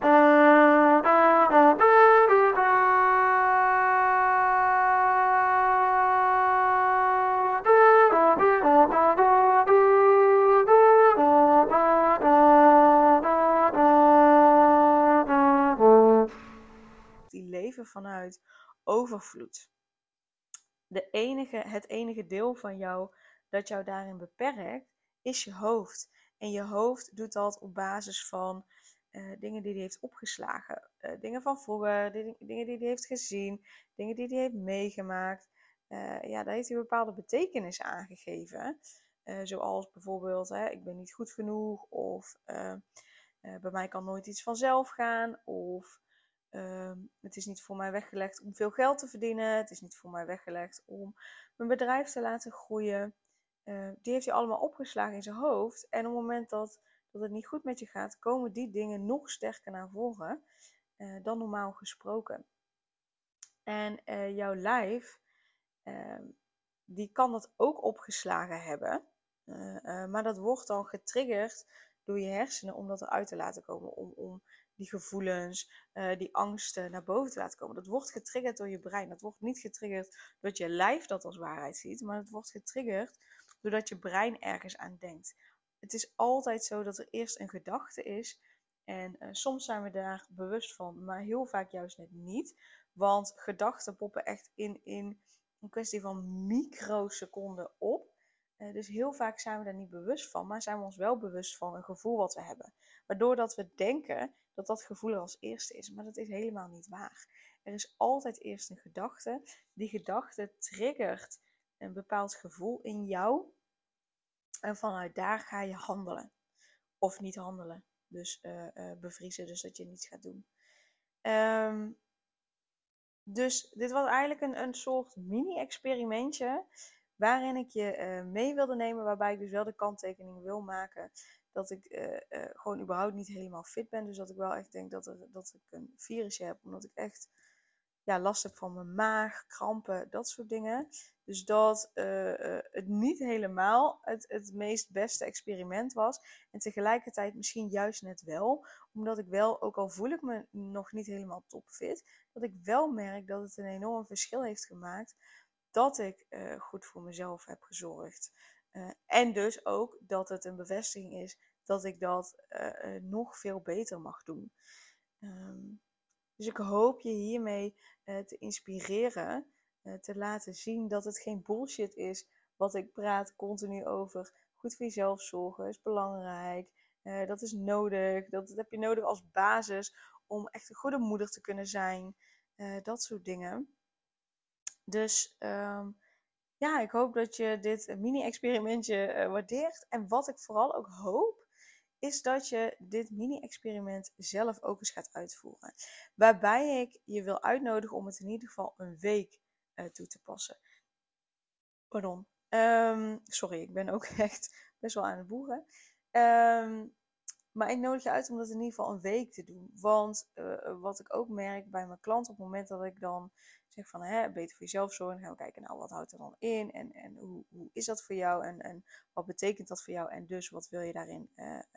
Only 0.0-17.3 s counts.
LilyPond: \new Staff \with { instrumentName = "trombone" } { \time 4/4 \tempo 4 = 118 d'2 e'4 d'8 a'8~ | a'8 g'8 fis'2.~ | fis'1~ | fis'2. a'4 |
e'8 g'8 d'8 e'8 fis'4 g'4~ | g'4 a'4 d'4 e'4 | d'2 e'4 d'4~ | d'2 cis'4 a4 | }